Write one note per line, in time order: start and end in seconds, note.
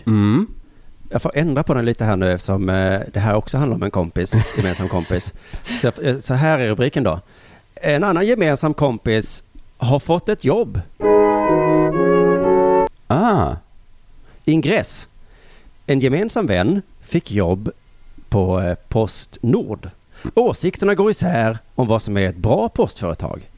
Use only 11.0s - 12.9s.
11.00 11.46 G#3
11.00 11.95 D#4
11.00 11.46 G#4
11.00 11.91 B4
11.46 11.93 D#3
11.46 11.93 F#4
11.91 12.40 F3
11.91 12.87 C#4
11.91 12.38 G#4
11.91 12.38 C#5
12.38 12.87 F#3
12.38 12.84 F#4
12.38 12.87 A4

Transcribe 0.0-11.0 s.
Mm. Jag får ändra på den lite här nu eftersom eh, det här också handlar om en kompis, gemensam kompis. Så, eh, så här är rubriken då. En annan gemensam kompis har fått ett jobb.